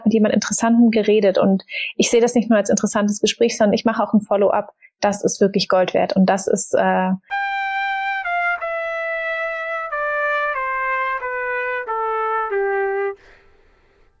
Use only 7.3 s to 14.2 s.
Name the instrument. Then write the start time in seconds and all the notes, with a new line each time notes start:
trumpet
7.30 G5
8.24 F5
8.60 E5
9.90 D5
10.54 C5
11.20 B4
11.87 A4
12.50 G4